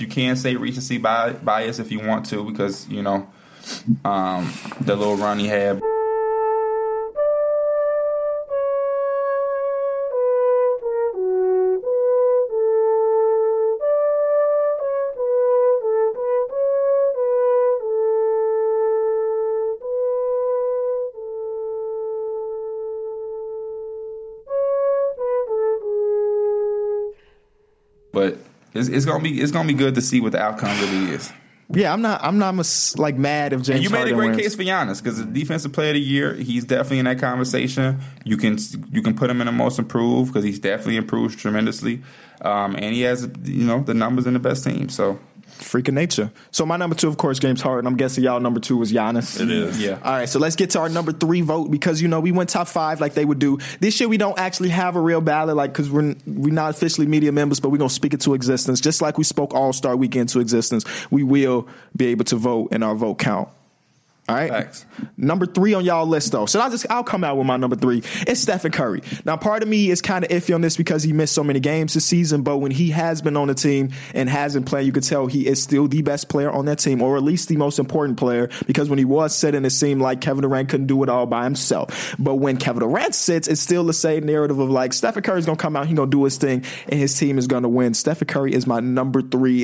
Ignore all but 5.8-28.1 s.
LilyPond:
\new Staff \with { instrumentName = "horn" } { \time 4/4 \tempo 4 = 90 a'2 d''2 | cis''2~ cis''8 b'4 ais'8 | fis'4 b'4 a'2 | d''4. cis''8 b'4 a'8 b'8 |
cis''4 b'4 a'2~ | a'4 b'2 a'4~ | a'1 | cis''4 b'8 a'8 gis'2 | }